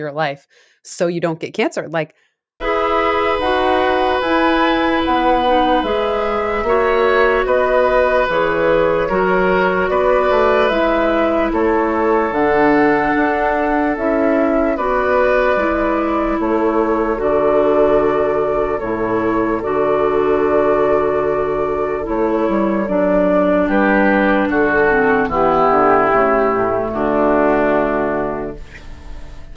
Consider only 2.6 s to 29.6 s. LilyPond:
<<
  \new Staff \with { instrumentName = "flute" } { \time 4/4 \tempo 4 = 74 e''4 fis''4 gis''4 fis''4 | e''2 dis''4 cis''4~ | cis''4 d''4 e''4 cis''4 | fis''2 e''4 d''4~ |
d''4 cis''4 d''2 | cis''4 d''2. | cis''4 d''4 b'4 a'4 | g'2 fis'2 | }
  \new Staff \with { instrumentName = "oboe" } { \time 4/4 b'1~ | b'4 cis''4 b'2 | ais'4 b'2 a'4~ | a'2. b'4~ |
b'4 a'2.~ | a'1~ | a'2 g'4 fis'4 | e'2 d'2 | }
  \new Staff \with { instrumentName = "clarinet" } { \time 4/4 gis'4 fis'4 e'4. dis'8 | gis'4 fis'2 gis'4 | fis'2 e'2 | d'2 e'4 fis'4 |
e'2 fis'2 | e'4 fis'2. | e'4 d'2~ d'8 c'8 | b4 a2. | }
  \new Staff \with { instrumentName = "bassoon" } { \time 4/4 e'4 dis'4 e'4 b4 | gis4 ais4 b4 e4 | fis4 b8 a8 gis4 a4 | d4 d'4 cis'4 b4 |
gis4 a4 d2 | a,4 d2. | a8 g8 fis4 g4 d4 | e8 d8 cis8 a,8 d2 | }
>>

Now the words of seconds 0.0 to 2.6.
your life so you don't get cancer. Like